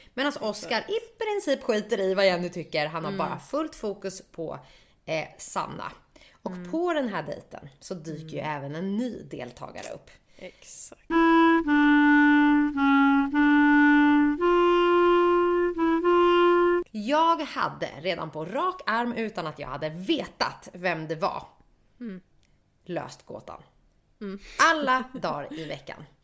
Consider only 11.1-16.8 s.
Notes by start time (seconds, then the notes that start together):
11.10 E4
11.64 D4
12.73 C#4
13.31 D4
14.37 F4
15.74 E4
16.01 F4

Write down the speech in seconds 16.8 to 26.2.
Jag hade redan på rak arm utan att jag hade vetat vem det var löst gåtan. Alla dagar i veckan.